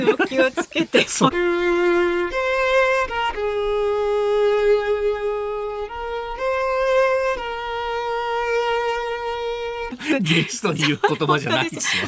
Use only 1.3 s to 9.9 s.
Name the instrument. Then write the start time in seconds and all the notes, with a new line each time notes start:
violin
1.32 F4
2.31 C5
3.08 A#4
3.34 G#4
5.88 A#4
6.38 C5
7.36 A#4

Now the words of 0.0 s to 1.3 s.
気をつけて。